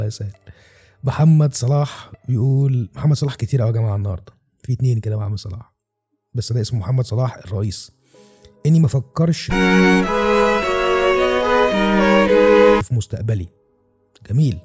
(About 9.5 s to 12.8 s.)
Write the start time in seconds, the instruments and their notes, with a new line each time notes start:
9.50 cello F#3, viola C#4, violin A#4 F#5
10.02 cello G#3, viola G#4, violin B4 E5
10.61 cello A#3, viola F#4, violin C#5
11.14 cello B3, violin D#5
11.41 viola G#4, violin B4
11.71 cello G3, viola D#4, violin A#4
11.99 violin C#5
12.25 cello G#3, violin G#4 B4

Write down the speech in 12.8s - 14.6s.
في مستقبلي. جميل